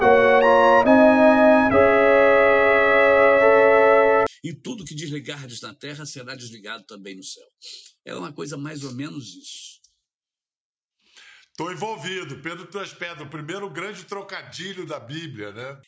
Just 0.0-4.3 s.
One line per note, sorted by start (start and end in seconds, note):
0.00 0.84 A#3
0.00 0.43 F#4
0.00 0.83 C#5
0.00 0.41 F#5
0.41 0.85 F4
0.41 0.84 A#5
0.83 1.70 C4
0.83 1.71 D#4
0.83 1.69 D#5
0.83 1.70 G#5
1.70 4.27 C#4
1.70 3.41 G#4
1.70 4.27 C#5
1.70 4.27 E5
3.41 4.26 A4